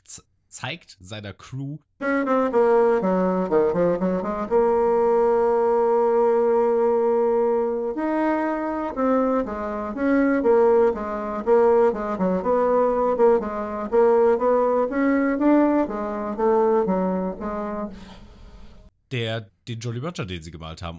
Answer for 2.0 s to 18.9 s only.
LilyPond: \new Staff \with { instrumentName = "bassoon" } { \time 4/4 \tempo 4 = 121 cis'8 c'8 ais4 fis4 dis8 f8 | fis8 gis8 ais2.~ | ais1 | dis'2 c'4 gis4 |
cis'4 ais4 gis4 ais4 | gis8 fis8 b4. ais8 gis4 | ais4 b4 cis'4 d'4 | gis4 a4 fis4 gis4 | }